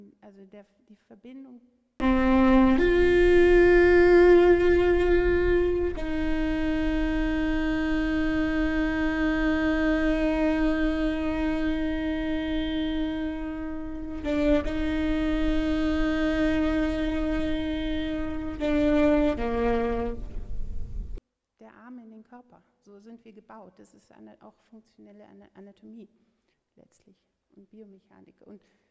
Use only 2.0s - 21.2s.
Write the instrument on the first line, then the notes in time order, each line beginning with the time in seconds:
viola
2.00 C4
2.78 F4
5.96 D#4
14.23 D4
14.65 D#4
18.59 D4
19.36 A#3